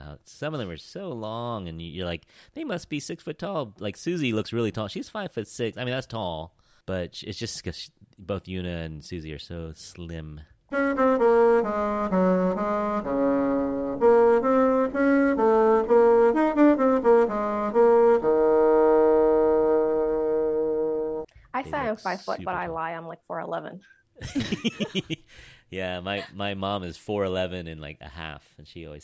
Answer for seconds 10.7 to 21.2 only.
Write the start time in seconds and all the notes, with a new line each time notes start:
10.71 C#4
10.96 C4
11.18 A#3
11.63 G#3
12.10 F#3
12.55 G#3
13.03 C#3
14.00 A#3
14.41 C4
14.93 C#4
15.36 A3
15.87 A#3
16.33 D#4
16.55 D4
16.77 C4
17.03 A#3
17.28 G#3
17.72 A#3
18.21 D#3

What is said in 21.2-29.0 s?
I say I'm five foot, but I lie. I'm like 4'11. yeah, my my mom is four eleven and like a half, and she always